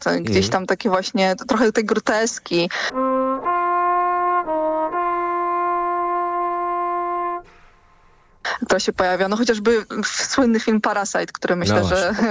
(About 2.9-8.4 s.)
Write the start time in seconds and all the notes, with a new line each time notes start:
2.90 C4
3.44 F4
4.45 D#4
4.91 F4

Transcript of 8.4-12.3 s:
która się pojawia. No chociażby słynny film Parasite, który myślę, No że